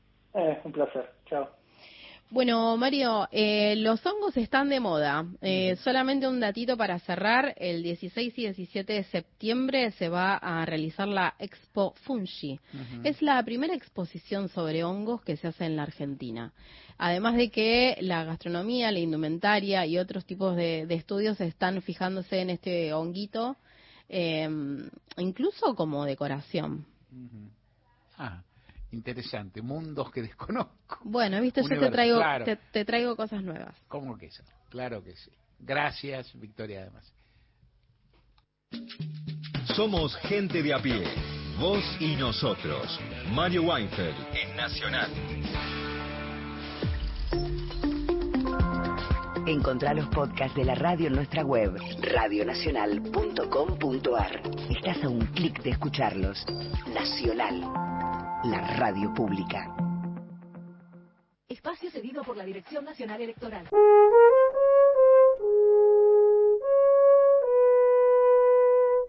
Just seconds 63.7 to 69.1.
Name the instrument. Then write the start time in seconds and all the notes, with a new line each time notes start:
horn
63.72 G#4
64.11 A#4
64.29 C5
64.53 C#5
64.94 C5
65.39 G#4
66.60 C#5
67.41 B4